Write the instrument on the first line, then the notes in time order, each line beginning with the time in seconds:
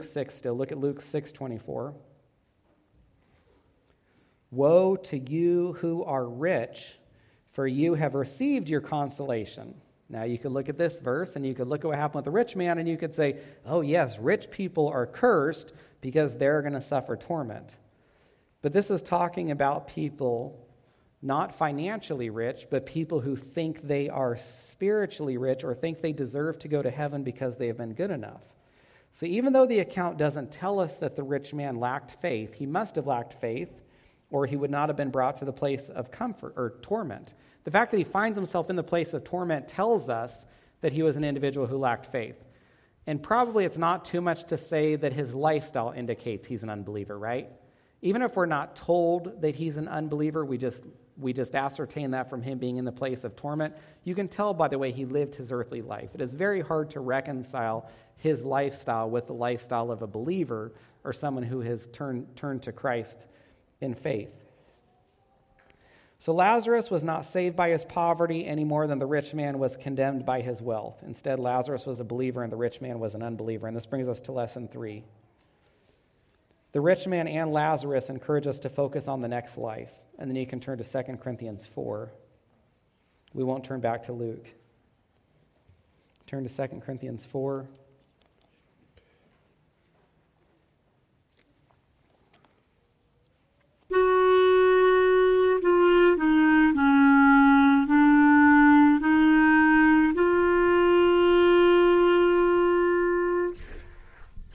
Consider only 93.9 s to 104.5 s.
clarinet
93.90 F#4
95.61 F4
96.16 D#4
96.73 C#4
97.86 D4
98.99 D#4
100.14 F4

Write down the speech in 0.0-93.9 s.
6 still. Look at Luke 6 24. Woe to you who are rich, for you have received your consolation. Now, you could look at this verse and you could look at what happened with the rich man and you could say, oh, yes, rich people are cursed because they're going to suffer torment. But this is talking about people not financially rich, but people who think they are spiritually rich or think they deserve to go to heaven because they have been good enough. So even though the account doesn't tell us that the rich man lacked faith, he must have lacked faith or he would not have been brought to the place of comfort or torment. The fact that he finds himself in the place of torment tells us that he was an individual who lacked faith. And probably it's not too much to say that his lifestyle indicates he's an unbeliever, right? Even if we're not told that he's an unbeliever, we just, we just ascertain that from him being in the place of torment. You can tell by the way he lived his earthly life. It is very hard to reconcile his lifestyle with the lifestyle of a believer or someone who has turned, turned to Christ in faith. So Lazarus was not saved by his poverty any more than the rich man was condemned by his wealth. Instead, Lazarus was a believer and the rich man was an unbeliever. And this brings us to lesson three. The rich man and Lazarus encourage us to focus on the next life. And then you can turn to 2 Corinthians 4. We won't turn back to Luke. Turn to 2 Corinthians 4.